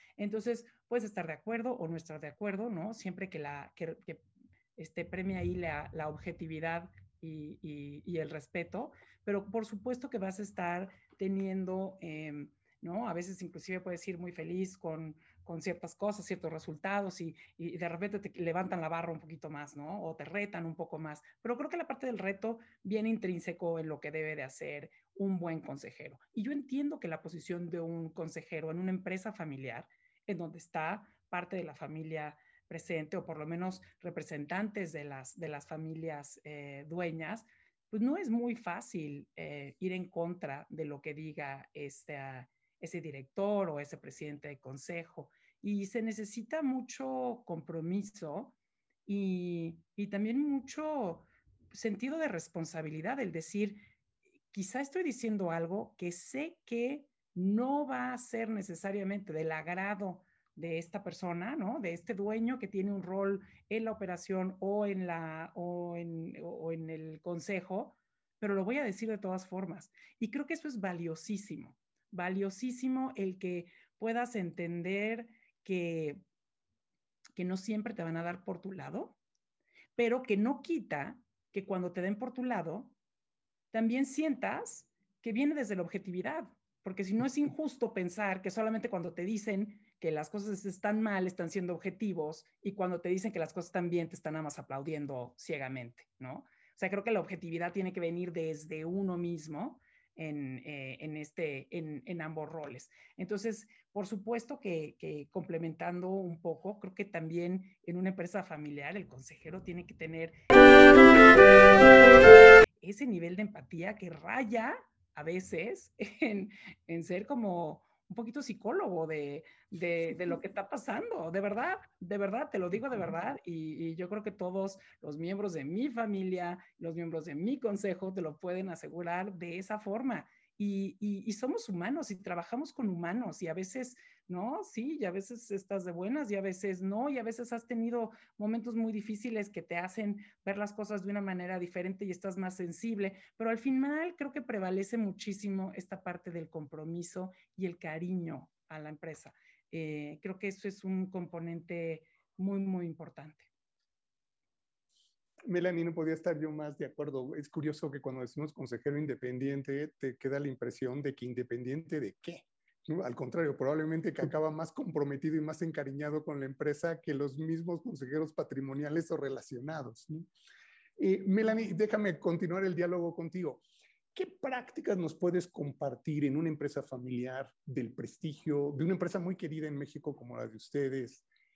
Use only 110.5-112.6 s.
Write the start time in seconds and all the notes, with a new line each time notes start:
110.50 B3 D4 G4 G5
110.94 C4 E4 E5
111.15 F4 A4
111.34 G3 G4 B4 D5
111.76 C4 C5 E5
112.01 B3
112.21 A3 A4 F5